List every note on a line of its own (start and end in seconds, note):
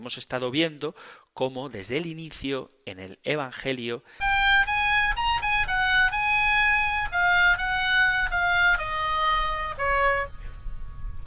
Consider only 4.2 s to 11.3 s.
4.20 4.66 G5
4.66 5.14 G#5
5.16 5.40 A#5
5.42 5.66 G#5
5.67 6.11 F#5
6.11 7.08 G#5
7.11 7.57 F5
7.57 8.30 F#5
8.30 8.78 F5
8.78 9.74 D#5
9.78 10.26 C#5